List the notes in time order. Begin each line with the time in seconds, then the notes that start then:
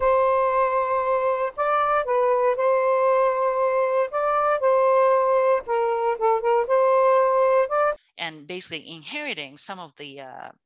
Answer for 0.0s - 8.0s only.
0.00 C5
1.56 D5
2.04 B4
2.56 C5
4.10 D5
4.59 C5
5.66 A#4
6.18 A4
6.41 A#4
6.67 C5
7.68 D5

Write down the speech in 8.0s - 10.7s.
and basically inheriting some of the uh,